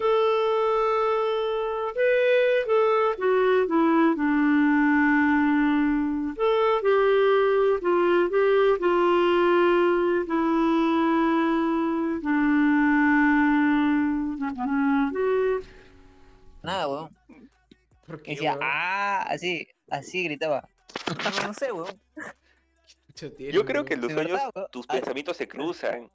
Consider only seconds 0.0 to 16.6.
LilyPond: \new Staff \with { instrumentName = "clarinet" } { \time 4/4 \tempo 4 = 123 a'1 | b'4. a'4 fis'4 e'8~ | e'8 d'2.~ d'8~ | d'4 a'4 g'2 |
f'4 g'4 f'2~ | f'4 e'2.~ | e'4 d'2.~ | d'4. cis'16 b16 cis'4 fis'4 | }